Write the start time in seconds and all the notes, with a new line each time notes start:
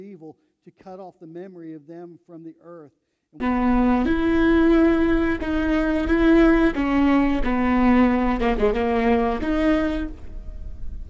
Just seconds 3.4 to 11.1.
3.40 B3
4.05 E4
5.40 D#4
6.07 E4
6.75 C#4
7.43 B3
8.40 A#3
8.58 G#3
8.73 A#3
9.41 D#4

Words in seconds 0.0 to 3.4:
evil, to cut off the memory of them from the earth. And